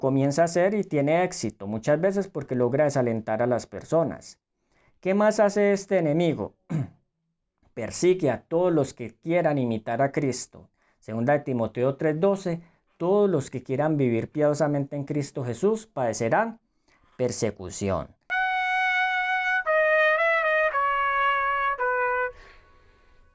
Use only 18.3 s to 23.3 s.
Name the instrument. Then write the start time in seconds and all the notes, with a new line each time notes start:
trumpet
18.30 F#5
19.65 D#5
20.17 E5
20.43 D#5
20.72 C#5
21.78 B4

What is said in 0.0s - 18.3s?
comienza a hacer y tiene éxito, muchas veces porque logra desalentar a las personas. ¿Qué más hace este enemigo? Persigue a todos los que quieran imitar a Cristo. Segunda de Timoteo 3:12, todos los que quieran vivir piadosamente en Cristo Jesús padecerán persecución.